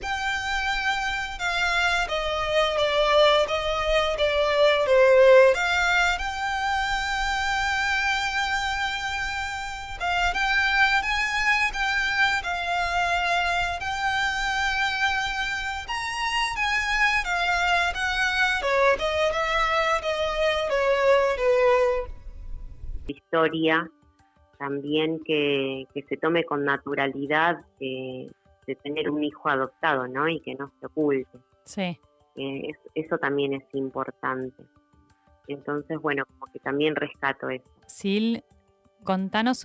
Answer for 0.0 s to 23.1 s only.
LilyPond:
\new Staff \with { instrumentName = "violin" } { \time 4/4 \tempo 4 = 87 g''2 f''4 dis''4 | d''4 dis''4 d''4 c''4 | f''4 g''2.~ | g''2~ g''8 f''8 g''4 |
gis''4 g''4 f''2 | g''2. ais''4 | gis''4 f''4 fis''4 cis''8 dis''8 | e''4 dis''4 cis''4 b'4 | }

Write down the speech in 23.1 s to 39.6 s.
historia, también que, se tome con naturalidad de tener un hijo adoptado, ¿no? Y que no se oculte. Sí. Eh, eso también es importante. Entonces, bueno, como que también rescato eso. Sil, contanos